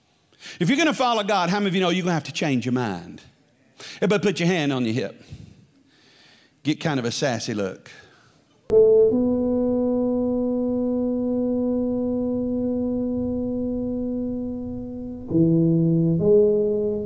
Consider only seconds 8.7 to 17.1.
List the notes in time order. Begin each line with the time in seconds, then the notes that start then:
8.70 A3
9.10 B3
15.30 E3
16.19 G#3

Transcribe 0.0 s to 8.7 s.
If you're going to follow God, how many of you know you're going to have to change your mind? Everybody put your hand on your hip. Get kind of a sassy look.